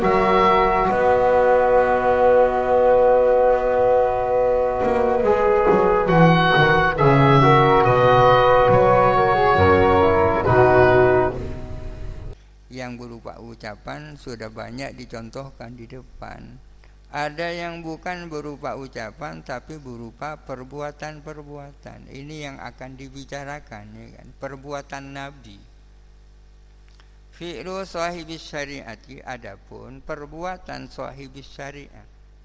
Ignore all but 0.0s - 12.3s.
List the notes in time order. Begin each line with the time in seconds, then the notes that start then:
0.00 F#3 F#4 A#4 E5
0.87 B3 B4 D#5
4.82 A#3
5.22 G#3 G#4
5.70 F#3
6.07 E3 F#4 F#5
6.56 D#3
6.97 C#3 G#4 E5
7.41 F#4 A#4
7.83 B2 B4 D#5
8.69 F#3 C#5
9.16 A#4
9.34 G#4
9.55 F#2 A#4
10.00 E4
10.44 B2 D#4 F#4 B4